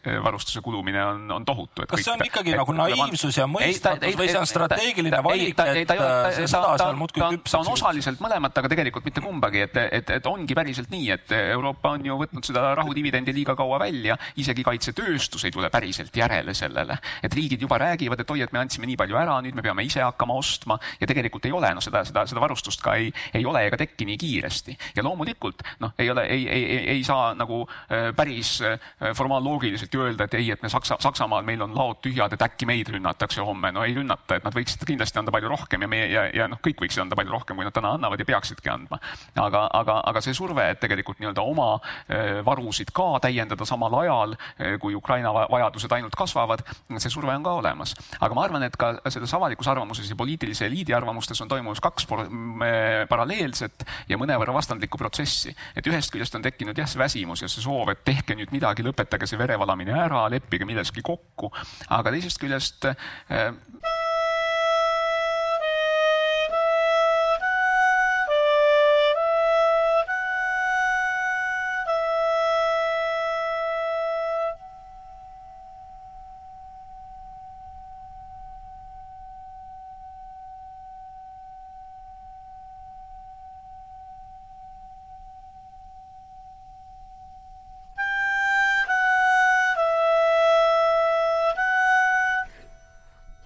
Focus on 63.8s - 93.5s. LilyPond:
\new Staff \with { instrumentName = "clarinet" } { \time 4/4 \tempo 4 = 67 e''2 dis''4 e''4 | fis''4 d''4 e''4 fis''4~ | fis''4 e''2. | fis''1~ |
fis''1~ | fis''1~ | fis''2. g''4 | fis''4 e''2 fis''4 | }